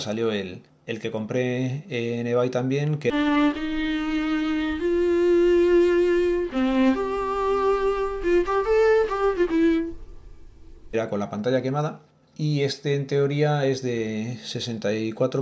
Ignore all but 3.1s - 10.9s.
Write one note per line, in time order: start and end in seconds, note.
3.10 3.53 D4
3.55 4.79 D#4
4.79 6.49 F4
6.52 6.95 C4
6.95 8.22 G4
8.23 8.44 F4
8.46 8.65 G4
8.65 9.07 A4
9.09 9.36 G4
9.36 9.47 F4
9.49 9.92 E4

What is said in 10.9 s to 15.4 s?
era con la pantalla quemada. Y este en teoría es de 64